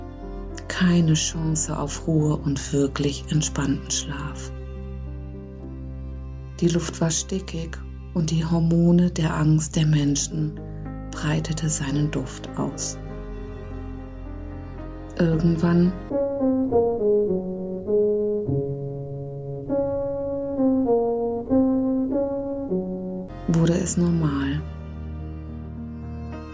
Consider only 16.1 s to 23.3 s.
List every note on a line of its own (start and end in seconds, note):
16.10 16.39 C#4
16.39 16.69 C4
16.71 16.98 A#3
16.98 17.27 G#3
17.27 17.85 F#3
17.85 18.45 G#3
18.48 19.68 C#3
19.69 20.57 C#4
20.57 20.85 C4
20.85 21.45 A#3
21.49 22.09 C4
22.11 22.69 C#4
22.69 23.29 F#3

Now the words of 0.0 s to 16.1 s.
Keine Chance auf Ruhe und wirklich entspannten Schlaf. Die Luft war stickig und die Hormone der Angst der Menschen breitete seinen Duft aus. Irgendwann